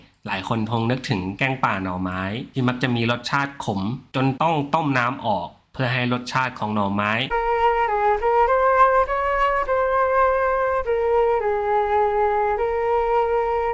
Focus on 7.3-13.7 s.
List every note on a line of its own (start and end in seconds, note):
7.30 7.87 A#4
7.87 8.17 G#4
8.20 8.47 A#4
8.47 9.05 C5
9.06 9.65 C#5
9.66 10.84 C5
10.85 11.40 A#4
11.40 12.57 G#4
12.57 13.73 A#4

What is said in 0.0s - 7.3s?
หลายคนคงนึกถึงแกงป่าหน่อไม้ ที่มักจะมีรสชาติขมจนต้องต้มน้ำออก เพื่อให้รสชาติของหน่อไม้